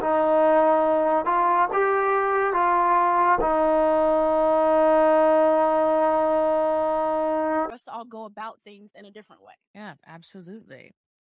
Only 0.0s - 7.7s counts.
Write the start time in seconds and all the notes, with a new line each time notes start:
0.00 D#4
1.25 F4
1.73 G4
2.52 F4
3.41 D#4